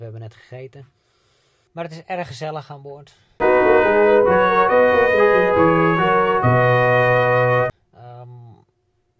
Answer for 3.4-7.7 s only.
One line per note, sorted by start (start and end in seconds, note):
3.40 3.60 B3
3.40 4.25 D#4
3.40 3.84 F#4
3.40 4.25 B4
3.64 3.83 A#3
3.83 4.26 G#3
3.83 4.06 G#4
4.07 4.48 B4
4.25 4.70 F#3
4.25 5.11 F#4
4.25 4.68 C#5
4.48 4.66 A#4
4.66 4.91 B3
4.66 5.96 B4
4.66 5.54 D#5
4.92 5.11 A#3
5.11 5.32 G#3
5.18 5.97 G#4
5.32 5.54 F#3
5.56 5.98 E3
5.56 6.42 C#5
5.97 6.41 F#3
5.97 7.70 F#4
5.97 6.43 A#4
6.42 7.70 B2
6.42 7.70 B4
6.42 7.70 D#5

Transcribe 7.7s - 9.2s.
Um,